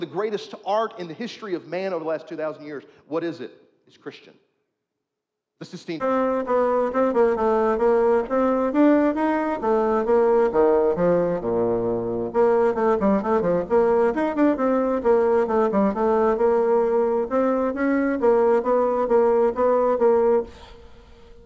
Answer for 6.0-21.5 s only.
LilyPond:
\new Staff \with { instrumentName = "bassoon" } { \time 4/4 \tempo 4 = 133 c'4 b4 c'8 ais8 a4 | ais4 c'4 d'4 dis'4 | a4 ais4 dis4 f4 | ais,2 ais4 a8 g8 |
a8 f8 ais4 dis'8 d'8 c'4 | ais4 a8 g8 a4 ais4~ | ais4 c'4 cis'4 ais4 | b4 ais4 b4 ais4 | }